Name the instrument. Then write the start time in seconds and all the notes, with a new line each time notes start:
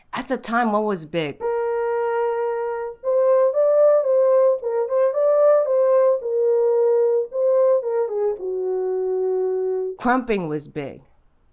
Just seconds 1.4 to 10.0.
horn
1.40 A#4
3.03 C5
3.53 D5
4.04 C5
4.62 A#4
4.88 C5
5.13 D5
5.65 C5
6.21 A#4
7.31 C5
7.82 A#4
8.08 G#4
8.39 F#4